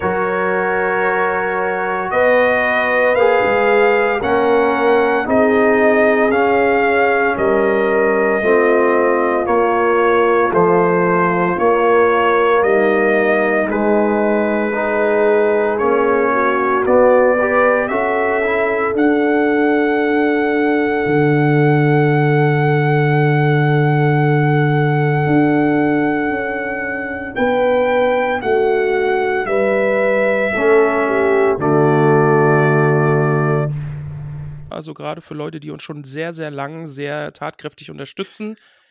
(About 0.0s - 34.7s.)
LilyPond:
<<
  \new Staff \with { instrumentName = "trumpet" } { \time 4/4 \tempo 4 = 57 cis''2 dis''4 f''4 | fis''4 dis''4 f''4 dis''4~ | dis''4 cis''4 c''4 cis''4 | dis''4 b'2 cis''4 |
d''4 e''4 fis''2~ | fis''1~ | fis''2 g''4 fis''4 | e''2 d''2 | }
  \new Staff \with { instrumentName = "horn" } { \time 4/4 ais'2 b'2 | ais'4 gis'2 ais'4 | f'1 | dis'2 gis'4. fis'8~ |
fis'8 b'8 a'2.~ | a'1~ | a'2 b'4 fis'4 | b'4 a'8 g'8 fis'2 | }
  \new Staff \with { instrumentName = "trombone" } { \time 4/4 fis'2. gis'4 | cis'4 dis'4 cis'2 | c'4 ais4 f4 ais4~ | ais4 gis4 dis'4 cis'4 |
b8 g'8 fis'8 e'8 d'2~ | d'1~ | d'1~ | d'4 cis'4 a2 | }
  \new Staff \with { instrumentName = "tuba" } { \time 4/4 fis2 b4 ais16 gis8. | ais4 c'4 cis'4 g4 | a4 ais4 a4 ais4 | g4 gis2 ais4 |
b4 cis'4 d'2 | d1 | d'4 cis'4 b4 a4 | g4 a4 d2 | }
>>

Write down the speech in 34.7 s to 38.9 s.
Also gerade für Leute, die uns schon sehr, sehr lang, sehr tatkräftig unterstützen.